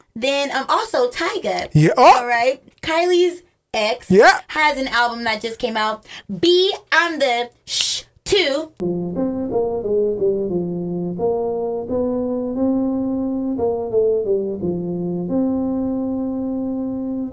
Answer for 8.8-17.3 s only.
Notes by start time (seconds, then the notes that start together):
8.80 F3
9.15 C4
9.51 A#3
9.82 G#3
10.18 G3
10.49 F3
11.19 A#3
11.89 B3
12.55 C4
13.58 A#3
13.90 A3
14.25 G3
14.61 F3
15.28 C4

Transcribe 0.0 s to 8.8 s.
then um also Tyga. Yeah. Oh. All right. Kylie's ex Yeah. has an album that just came out. B on the Shh two.